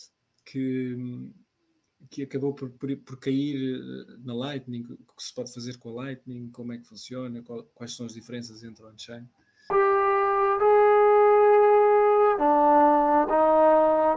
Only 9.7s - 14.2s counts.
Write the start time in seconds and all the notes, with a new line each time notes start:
9.70 G4
10.59 G#4
12.38 D4
13.29 D#4